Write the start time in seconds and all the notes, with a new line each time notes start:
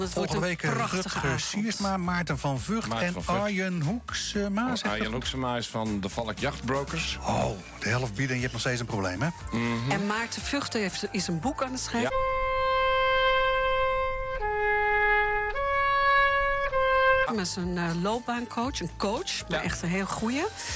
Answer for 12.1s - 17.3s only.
12.10 C5
14.39 G#4
15.54 C#5
16.72 C5